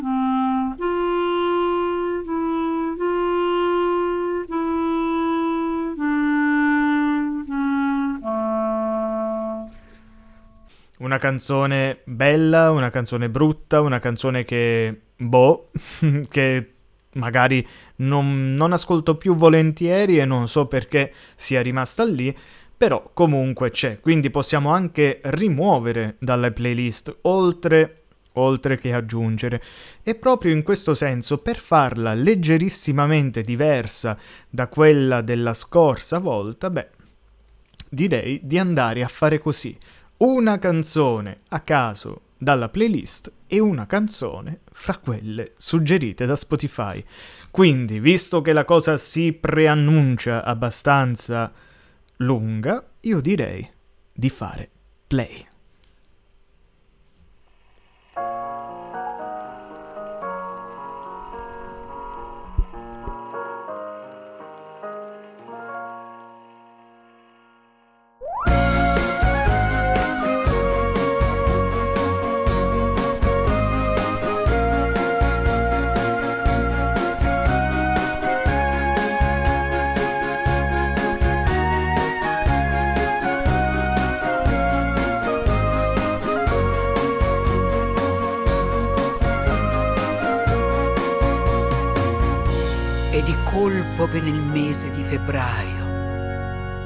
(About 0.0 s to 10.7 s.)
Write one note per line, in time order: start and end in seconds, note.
0.00 0.74 C4
0.78 2.24 F4
2.24 2.97 E4
2.97 4.45 F4
4.48 5.96 E4
5.96 7.44 D4
7.44 8.19 C#4
8.21 9.69 A3